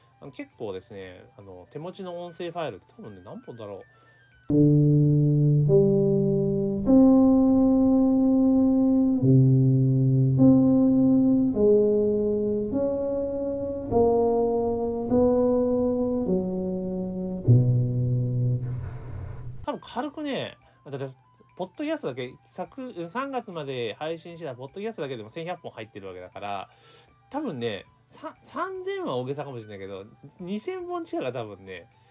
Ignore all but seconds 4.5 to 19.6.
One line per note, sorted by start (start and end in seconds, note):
4.50 5.68 D3
5.68 6.85 G3
6.86 9.21 C4
9.21 10.38 C3
10.38 11.54 C4
11.54 12.71 G#3
12.71 13.89 C#4
13.91 15.08 A#3
15.09 16.26 B3
16.26 17.44 F#3
17.47 18.64 B2